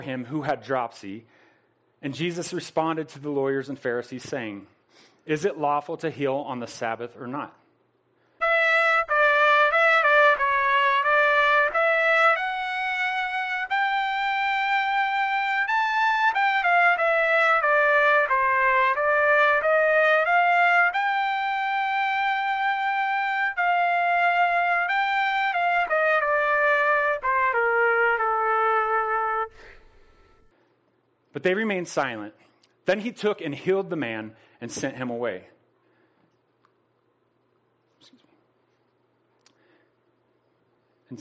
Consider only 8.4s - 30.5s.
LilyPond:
\new Staff \with { instrumentName = "trumpet" } { \time 4/4 \tempo 4 = 91 e''4 d''4 e''8 d''8 cis''4 | d''4 e''4 fis''2 | g''2. a''4 | g''8 f''8 e''4 d''4 c''4 |
d''4 dis''4 f''4 g''4~ | g''2. f''4~ | f''4 g''4 f''8 dis''8 d''4~ | d''8 c''8 ais'4 a'2 | }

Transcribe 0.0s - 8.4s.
him who had dropsy. And Jesus responded to the lawyers and Pharisees, saying, Is it lawful to heal on the Sabbath or not?